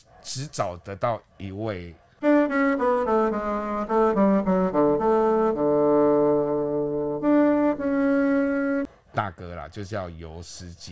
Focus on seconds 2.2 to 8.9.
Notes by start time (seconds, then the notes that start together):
2.22 D4
2.49 C#4
2.78 B3
3.05 A3
3.31 G#3
3.88 A3
4.14 G3
4.45 F#3
4.72 D3
4.98 A3
5.54 D3
7.21 D4
7.77 C#4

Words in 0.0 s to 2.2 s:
只找得到一位